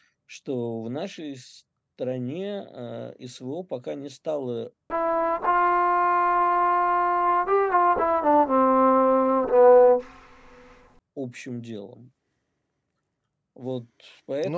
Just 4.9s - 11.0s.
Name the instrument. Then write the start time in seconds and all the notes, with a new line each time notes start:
trombone
4.90 E4
5.45 F4
7.46 G4
7.71 F4
7.98 E4
8.22 D4
8.47 C4
9.48 B3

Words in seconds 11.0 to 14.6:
общим делом. Вот, поэтому...